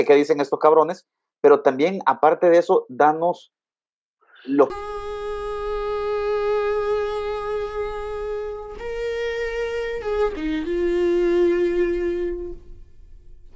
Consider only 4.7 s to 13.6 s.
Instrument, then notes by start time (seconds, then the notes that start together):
viola
4.70 G#4
8.79 A#4
10.02 G#4
10.36 D#4
10.65 F4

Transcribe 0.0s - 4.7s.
qué dicen estos cabrones? Pero también, aparte de eso, danos los